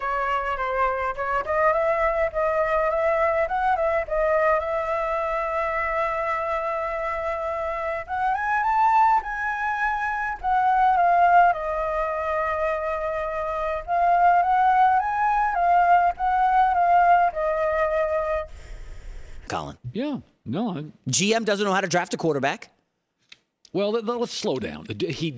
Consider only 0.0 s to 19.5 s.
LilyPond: \new Staff \with { instrumentName = "flute" } { \time 4/4 \tempo 4 = 104 cis''4 c''4 cis''8 dis''8 e''4 | dis''4 e''4 fis''8 e''8 dis''4 | e''1~ | e''2 fis''8 gis''8 a''4 |
gis''2 fis''4 f''4 | dis''1 | f''4 fis''4 gis''4 f''4 | fis''4 f''4 dis''2 | }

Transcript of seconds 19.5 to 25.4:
Colin. yeah, no. I- GM doesn't know how to draft a quarterback. Well, let, us slow down. He